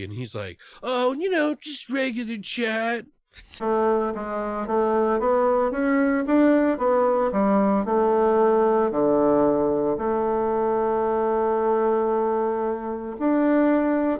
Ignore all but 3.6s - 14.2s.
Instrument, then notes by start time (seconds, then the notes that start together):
bassoon
3.60 A3
4.14 G#3
4.67 A3
5.19 B3
5.71 C#4
6.26 D4
6.78 B3
7.32 G3
7.85 A3
8.91 D3
9.97 A3
13.19 D4